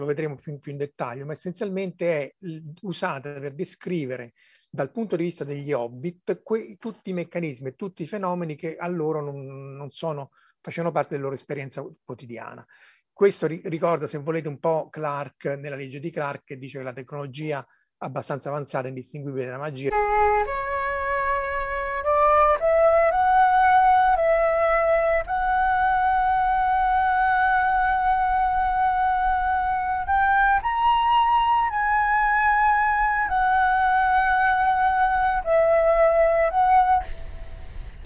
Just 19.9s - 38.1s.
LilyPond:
\new Staff \with { instrumentName = "flute" } { \time 4/4 \tempo 4 = 112 gis'4 cis''2. | d''4 e''4 fis''2 | e''2 fis''2~ | fis''1~ |
fis''2. g''4 | ais''2 gis''2~ | gis''4 fis''2.~ | fis''4 e''2 fis''4 | }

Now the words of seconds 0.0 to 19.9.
lo vedremo più, più in dettaglio, ma essenzialmente è usata per descrivere dal punto di vista degli hobbit que- tutti i meccanismi e tutti i fenomeni che a loro non, non sono, facevano parte della loro esperienza quotidiana. Questo ri- ricorda, se volete, un po' Clark nella legge di Clark che dice che la tecnologia abbastanza avanzata, indistinguibile dalla magia